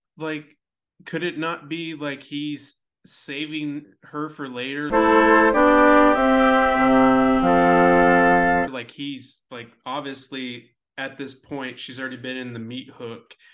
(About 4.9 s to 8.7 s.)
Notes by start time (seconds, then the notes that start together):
4.90 A3 E4 A4 C5
5.52 B3 D4 G4 D5
6.14 C4 E5
6.77 C3
7.41 F3 A4 F5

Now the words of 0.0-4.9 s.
Like, could it not be like he's saving her for later?